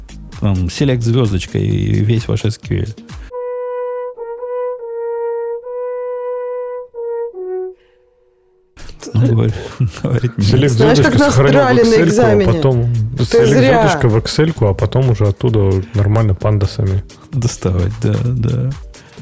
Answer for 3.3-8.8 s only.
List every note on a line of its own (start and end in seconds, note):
3.30 4.15 B4
4.17 4.38 A#4
4.38 4.79 B4
4.79 5.62 A#4
5.62 6.89 B4
6.93 7.33 A#4
7.33 7.75 F#4